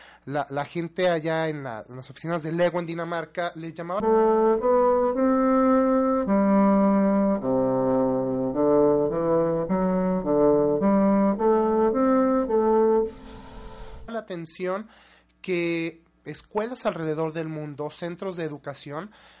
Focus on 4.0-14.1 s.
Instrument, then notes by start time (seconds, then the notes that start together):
bassoon
4.00 A3
4.60 B3
5.14 C4
6.25 G3
7.40 C3
8.53 D3
9.09 E3
9.68 F#3
10.23 D3
10.79 G3
11.37 A3
11.91 C4
12.47 A3